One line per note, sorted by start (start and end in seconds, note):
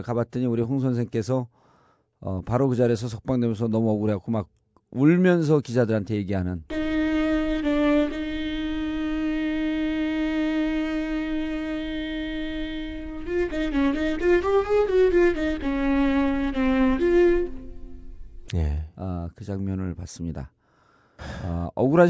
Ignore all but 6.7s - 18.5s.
6.70 7.63 D#4
7.63 8.10 D4
8.11 13.26 D#4
13.26 13.49 F4
13.51 13.72 D#4
13.72 13.94 C#4
13.94 14.17 D#4
14.20 14.42 F4
14.42 14.65 G4
14.65 14.88 G#4
14.88 15.11 F#4
15.11 15.34 F4
15.34 15.58 D#4
15.61 16.53 C#4
16.53 16.99 C4
16.99 17.46 F4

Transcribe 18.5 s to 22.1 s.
예. 아, 그 장면을 봤습니다. 아, 억울한